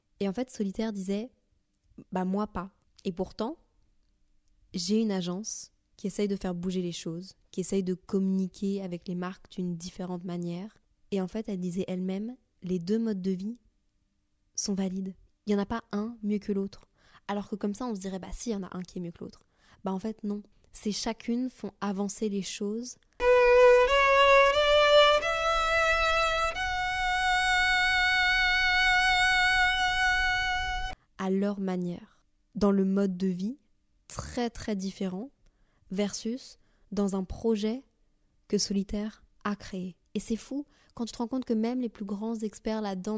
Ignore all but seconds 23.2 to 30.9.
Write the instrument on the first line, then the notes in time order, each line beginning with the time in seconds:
violin
23.20 B4
23.87 C#5
24.52 D5
25.21 E5
26.54 F#5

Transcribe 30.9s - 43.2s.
à leur manière, dans le mode de vie très très différent, versus dans un projet que Solitaire a créé. Et c'est fou quand tu te rends compte que même les plus grands experts là-dedans,